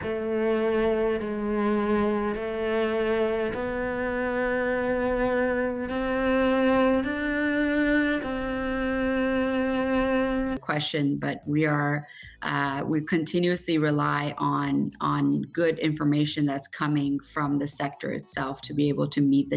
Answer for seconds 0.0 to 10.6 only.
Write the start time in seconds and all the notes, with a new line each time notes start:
0.03 A3
1.20 G#3
2.35 A3
3.53 B3
5.89 C4
7.04 D4
8.22 C4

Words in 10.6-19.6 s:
question. But we are uh, we continuously rely on on good information that's coming from the sector itself to be able to meet the